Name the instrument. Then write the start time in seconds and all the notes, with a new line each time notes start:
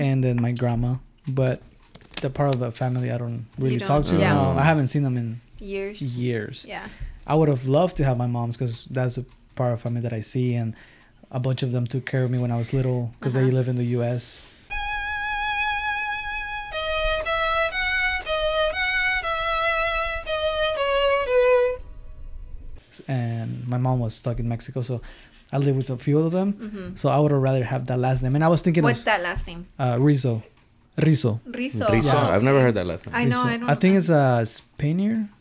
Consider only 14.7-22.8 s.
violin
14.70 G#5
16.72 D#5
17.25 E5
17.71 F#5
18.25 D#5
18.72 F#5
19.22 E5
20.26 D#5
20.76 C#5
21.26 B4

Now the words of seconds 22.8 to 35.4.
and my mom was stuck in Mexico, so I live with a few of them. hmm So I would have rather have that last name, and I was thinking What's of that last name? uh, Rizzo, Rizzo. Rizo. Rizzo. Yeah. I've never heard that last name. I know. Rizzo. I don't. I think it's a Spaniard.